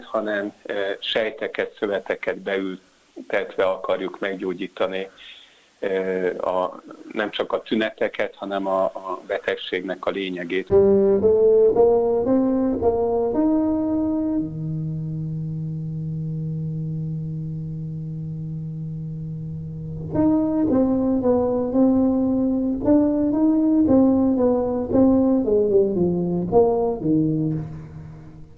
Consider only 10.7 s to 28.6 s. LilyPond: \new Staff \with { instrumentName = "tuba" } { \time 4/4 \tempo 4 = 114 g4 a4 ais4 c'4 | ais4 dis'2 dis4~ | dis1~ | dis1~ |
dis2 dis'4 c'4 | b4 c'2 d'4 | dis'4 c'4 b4 c'4 | gis8 g8 f4 ais4 dis4 | }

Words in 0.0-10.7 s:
hanem sejteket, szöveteket beültetve akarjuk meggyógyítani a, nem csak a tüneteket, hanem a, a betegségnek a lényegét,